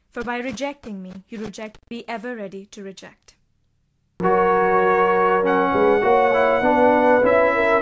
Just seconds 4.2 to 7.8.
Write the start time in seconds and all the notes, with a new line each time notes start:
4.20 F#3 F#4 A#4 C#5
5.42 C#4 F#5
5.71 G#3 B4
6.01 A#3 F#4 C#5
6.33 E4
6.61 B3 D4 B4
7.22 C#4 E4 E5
7.54 A#4